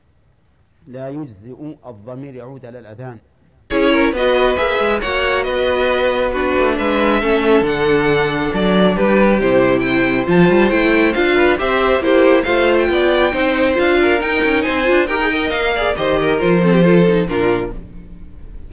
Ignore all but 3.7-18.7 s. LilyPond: <<
  \new Staff \with { instrumentName = "violin" } { \time 4/4 \tempo 4 = 137 cis''4 dis''4 e''4 fis''4 | dis''2 b'4 e''4~ | e''4 fis''2 d''4 | b'4 c''4 g''4 a''4 |
g''4 f''4 e''4 c''4 | f''8. g''2~ g''16 f''4 | g''4 gis''4 g''4 f''4 | dis''4 c''2 ais'4 | }
  \new Staff \with { instrumentName = "violin" } { \time 4/4 gis'8 ais'8 b'2 cis''4 | b'2 fis'4 b'4 | a'1 | g'2 c''2~ |
c''4. b'8 c''4 g'4 | c''4 d''4 c''4. ais'8~ | ais'4 c''4 ais'8 dis''4 d''8 | c''8 ais'4 a'16 g'16 a'4 f'4 | }
  \new Staff \with { instrumentName = "viola" } { \time 4/4 e'4 fis'4 gis'4 fis'4~ | fis'2 d'2 | cis'4 d'2.~ | d'4 e'2 f'4 |
e'4 f'4 g'4 e'4 | f'2 dis'4 f'4 | dis'4. f'8 g'16 gis'16 ais'4 gis'8 | g'4 f'8 c'8 f'8 dis'8 d'4 | }
  \new Staff \with { instrumentName = "cello" } { \time 4/4 cis'4 b4 ais8 gis8 ais4 | b2~ b8 a8 gis4 | a4 d2 fis4 | g4 c2 f8 g8 |
a4 d'4 c'4 ais4 | a4 b4 c'4 d'4 | dis'8 cis'8 c'8 d'8 dis'4 ais4 | dis4 f2 ais,4 | }
>>